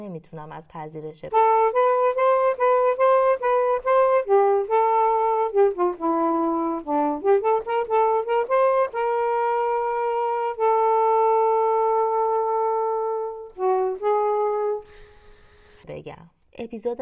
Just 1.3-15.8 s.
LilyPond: \new Staff \with { instrumentName = "saxophone" } { \time 4/4 \tempo 4 = 142 a'4 b'4 c''4 b'4 | c''4 b'4 c''4 g'4 | a'2 g'8 f'8 e'4~ | e'4 d'4 g'8 a'8 ais'8 a'8~ |
a'8 ais'8 c''4 ais'2~ | ais'2 a'2~ | a'1~ | a'4 fis'4 gis'2 | }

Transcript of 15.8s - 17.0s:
بگم. اپیزود